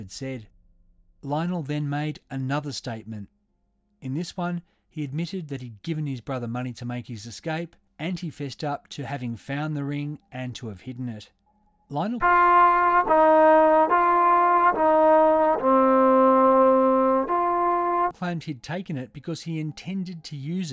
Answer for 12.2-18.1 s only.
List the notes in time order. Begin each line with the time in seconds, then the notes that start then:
12.21 F4
13.08 D#4
13.89 F4
14.74 D#4
15.59 C4
17.27 F4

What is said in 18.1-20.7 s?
claimed he'd taken it because he intended to use